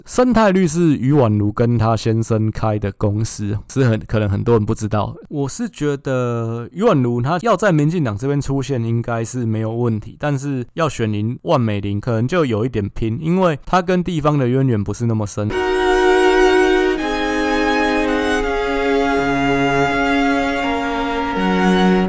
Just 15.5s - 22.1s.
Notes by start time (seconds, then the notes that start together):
15.50 D#4 F#4 A#4 F#5
16.95 C4 D#4 G#4 G#5
18.07 F#5
18.43 C#4 F5
19.19 C#3
19.91 C#4
20.62 A#3 A#4
21.36 F#3 F#5